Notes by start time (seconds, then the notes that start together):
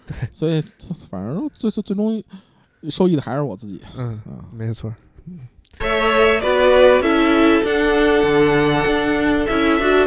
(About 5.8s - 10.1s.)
5.80 A3 A4 C#5 E5
6.40 B3 F#4 B4 D5
7.00 C#4 E4 A4 E5
7.63 D4 F#5
8.23 D3
8.86 D4
9.46 C#4 E4 E5
9.80 D4 F#4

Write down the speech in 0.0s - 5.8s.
对，所以反正最最最终受益的还是我自己。嗯啊，没错。嗯，